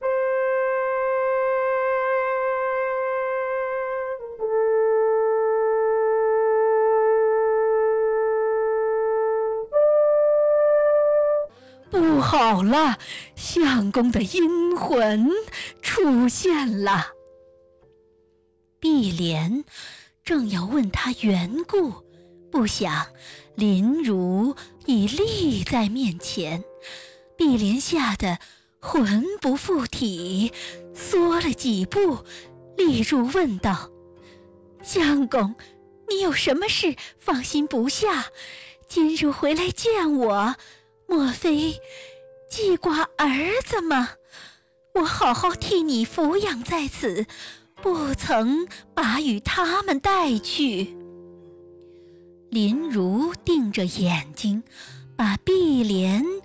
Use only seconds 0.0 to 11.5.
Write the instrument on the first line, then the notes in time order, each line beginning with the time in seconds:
horn
0.01 C5
4.19 A#4
4.39 A4
9.72 D5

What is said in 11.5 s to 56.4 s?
：“不好了，相公的阴魂出现了！”碧莲正要问他缘故，不想林如已立在面前，碧莲吓得魂不附体，缩了几步，立住问道。相公，你有什么事放心不下？今日回来见我，莫非记挂儿子吗？我好好替你抚养在此，不曾把与他们带去。林如定着眼睛，把碧莲